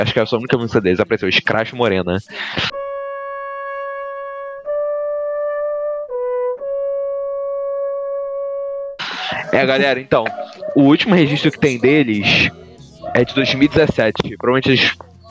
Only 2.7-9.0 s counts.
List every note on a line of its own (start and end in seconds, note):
2.70 4.64 C#5
4.64 6.09 D5
6.09 6.57 B4
6.58 8.99 C#5